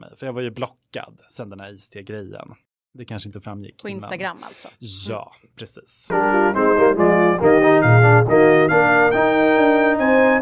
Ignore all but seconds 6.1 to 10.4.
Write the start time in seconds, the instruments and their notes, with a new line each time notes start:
6.10 tuba G3, trombone D4, horn G4, trumpet A#4
6.32 horn F4
6.52 tuba G#3, trombone C4, horn D#4, trumpet C5
6.76 tuba G3, trombone A#3
6.94 tuba F3, trombone G#3, horn F4, trumpet D5
7.39 tuba D#3, trombone A#3, horn G4, trumpet D#5
7.62 trombone D#4
7.81 tuba A#2, horn G#4, trumpet F5
8.02 trombone D4
8.27 tuba D#3, trombone A#3, horn F#4, trumpet D#5
8.68 tuba A#3, trombone D4, horn A#4, trumpet F5
9.11 trombone D#4, tuba D#4, trumpet G5
9.57 tuba D4
9.98 tuba C4, horn C5, trumpet G#5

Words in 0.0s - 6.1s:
mig. För jag var ju blockad sen den här iste-grejen. Det kanske inte framgick. På men- Instagram alltså. Ja, precis.